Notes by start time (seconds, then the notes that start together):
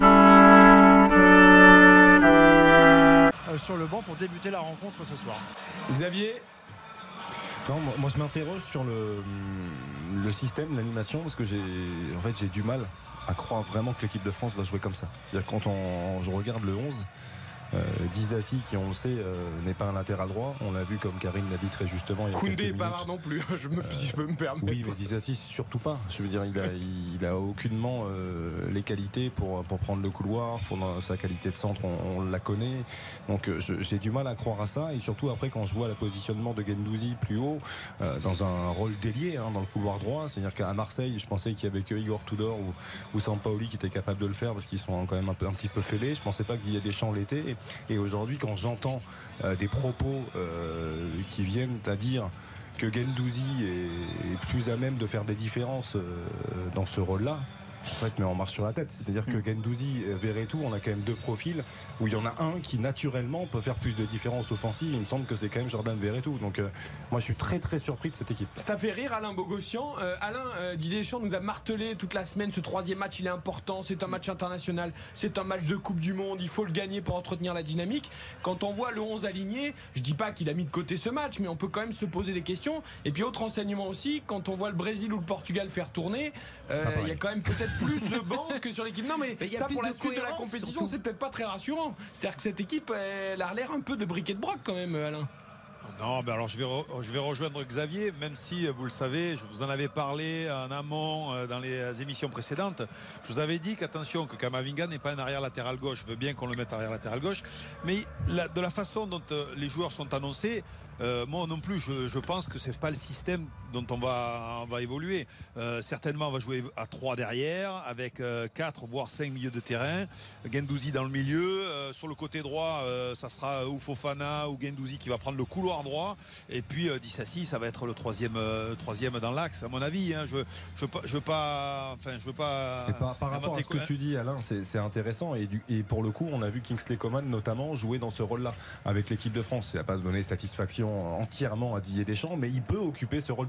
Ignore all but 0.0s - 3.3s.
0.00 G3 C#4 E4 A4
1.09 D4 A4 D5
1.15 F#3
2.20 E3 G4 E5
2.77 C#4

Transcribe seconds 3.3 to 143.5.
euh, sur le banc pour débuter la rencontre ce soir. Xavier, Non, moi, moi, je m'interroge sur le, le système, l'animation, parce que j'ai en fait j'ai du mal à croire vraiment que l'équipe de France va jouer comme ça. C'est-à-dire quand on, je regarde le 11, euh, Dizati, qui on le sait euh, n'est pas un latéral droit, on l'a vu comme Karine l'a dit très justement. Il y a Koundé et Pavard non plus, je me, si je peux me permettre. Oui, mais Dizati surtout pas. Je veux dire, il a, il a aucunement euh, les qualités pour, pour prendre le couloir, pour sa qualité de centre, on, on la connaît. Donc j'ai du mal à croire à ça. Et surtout après, quand je vois le positionnement de Gendouzi plus haut, euh, dans un rôle délié hein, dans le couloir droit, c'est-à-dire qu'à Marseille, je pensais qu'il y avait que Igor Tudor ou, ou Sampaoli qui étaient capables de le faire parce qu'ils sont quand même un, peu, un petit peu fêlés. Je pensais pas qu'il y ait des champs l'été. Et, aujourd'hui, quand j'entends euh, des propos euh, qui viennent à dire que Gendouzi est, est plus à même de faire des différences euh, dans ce rôle-là. En fait, mais on marche sur la tête. C'est-à-dire que Gendouzi, Verretou, on a quand même deux profils où il y en a un qui naturellement peut faire plus de différences offensives. Il me semble que c'est quand même Jordan Verretou. Donc euh, moi, je suis très très surpris de cette équipe. Ça fait rire Alain Bogossian. Euh, Alain, euh, Didier Deschamps nous a martelé toute la semaine ce troisième match, il est important, c'est un match international, c'est un match de Coupe du Monde, il faut le gagner pour entretenir la dynamique. Quand on voit le 11 aligné, je dis pas qu'il a mis de côté ce match, mais on peut quand même se poser des questions. Et puis autre renseignement aussi, quand on voit le Brésil ou le Portugal faire tourner, euh, il y a quand même peut-être plus de bancs que sur l'équipe. Non mais, ça pour la de suite de la compétition, c'est peut-être pas très rassurant. C'est-à-dire que cette équipe, elle a l'air un peu de briquet de broc quand même, Alain. Non, mais alors je vais, je vais rejoindre Xavier, même si vous le savez, je vous en avais parlé en amont euh, dans les émissions précédentes. Je vous avais dit qu'attention, que Kamavinga n'est pas un arrière latéral gauche. Je veux bien qu'on le mette arrière latéral gauche, mais de la façon dont euh, les joueurs sont annoncés, euh, moi non plus, je, pense que c'est pas le système dont on va, on va évoluer. Euh, certainement, on va jouer à 3 derrière, avec euh, 4 voire 5 milieux de terrain. Gendouzi dans le milieu. Euh, sur le côté droit, euh, ça sera ou Fofana ou Gendouzi qui va prendre le couloir droit. Et puis Dissassi, ça va être le troisième, troisième dans l'axe, à mon avis. Hein. Je, je, je veux pas, enfin, je veux pas. par, par rapport à ce que tu dis, Alain, c'est intéressant. Et, du, et pour le coup, on a vu Kingsley Coman notamment jouer dans ce rôle-là avec l'équipe de France. Ça n'a pas donné satisfaction entièrement à Didier Deschamps, mais il peut occuper ce rôle